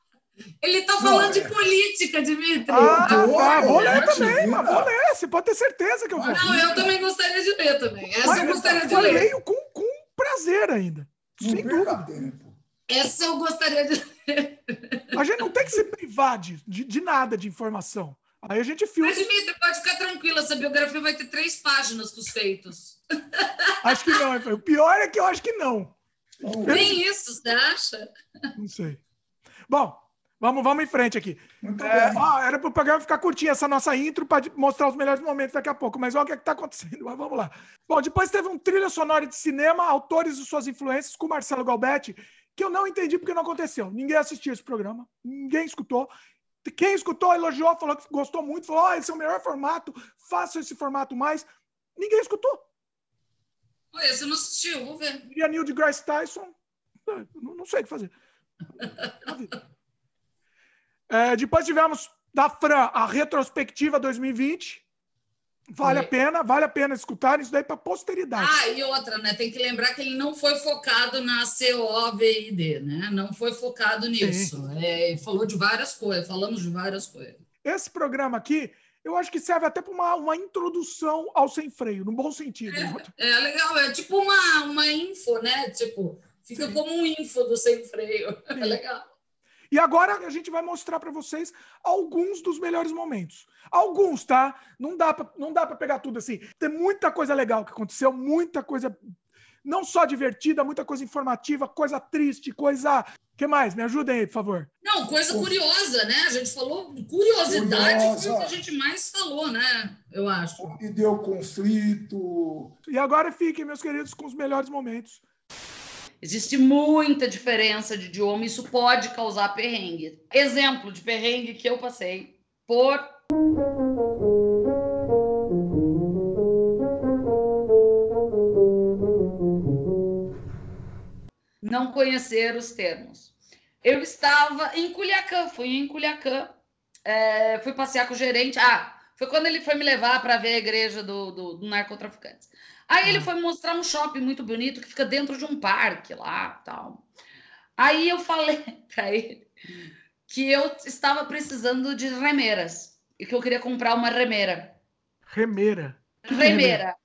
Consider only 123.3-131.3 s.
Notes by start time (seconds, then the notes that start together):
123.30 D#4
123.56 C#4
123.76 C4
123.96 A#3
124.20 G#3
124.64 C#4
125.08 A#3
125.49 F3
125.72 D#3
125.93 F3
126.13 F#3
126.35 G#3
126.79 C#4
127.02 C4
127.25 A#3
127.67 A3
128.10 A#3
128.30 G#3
128.54 G3
129.01 G#3
129.17 F#3
129.39 F3
129.65 C#3
129.85 F#3